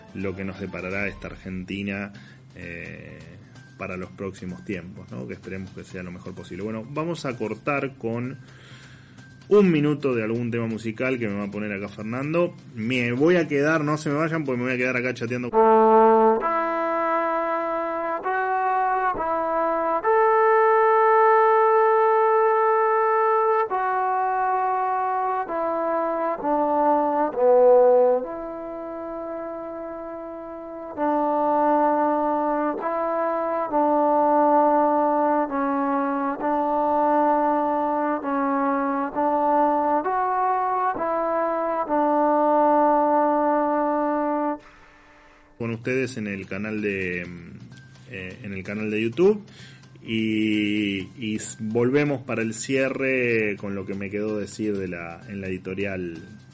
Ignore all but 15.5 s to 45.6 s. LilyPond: \new Staff \with { instrumentName = "trombone" } { \time 4/4 \tempo 4 = 66 a4 e'2 fis'4 | e'4 a'2.~ | a'4 fis'2 e'4 | d'4 b4 e'2~ |
e'4 d'2 e'4 | d'2 cis'4 d'4~ | d'4 cis'4 d'4 fis'4 | e'4 d'2. | }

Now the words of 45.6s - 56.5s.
con ustedes en el canal de eh, en el canal de YouTube. Y, volvemos para el cierre con lo que me quedó decir de la, en la editorial